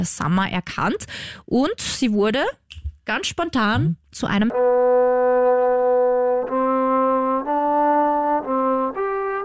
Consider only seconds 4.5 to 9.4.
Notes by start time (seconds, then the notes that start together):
4.50 B3
6.47 C4
7.44 D4
8.44 C4
8.95 G4